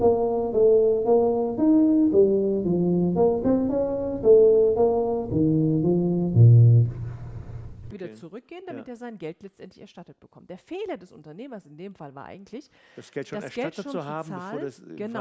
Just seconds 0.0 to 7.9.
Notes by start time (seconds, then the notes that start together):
0.00 A#3
0.52 A3
1.05 A#3
1.57 D#4
2.12 G3
2.64 F3
3.15 A#3
3.44 C4
3.69 C#4
4.23 A3
4.76 A#3
5.31 D#3
5.83 F3
6.34 A#2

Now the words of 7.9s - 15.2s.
wieder zurückgehen. damit Ja. er sein Geld letztendlich erstattet bekommt. Der Fehler des Unternehmers in dem Fall war eigentlich, Das Geld schon das Geld erstattet schon zu haben, bevor zahlen, das äh, genau.